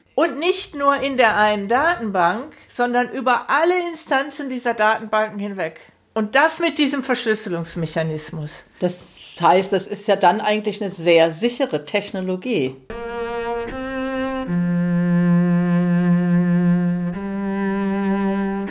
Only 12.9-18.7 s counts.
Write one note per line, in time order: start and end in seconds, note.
12.90 13.67 A#3
13.70 14.46 C4
14.46 17.13 F3
17.13 18.67 G3